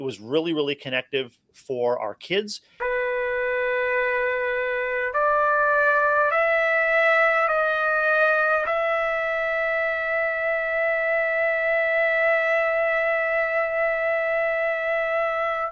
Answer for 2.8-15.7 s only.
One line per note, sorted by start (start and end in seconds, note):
2.80 5.13 B4
5.13 6.31 D5
6.31 7.48 E5
7.48 8.66 D#5
8.66 15.72 E5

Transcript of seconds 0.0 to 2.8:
It was really really connective for our kids.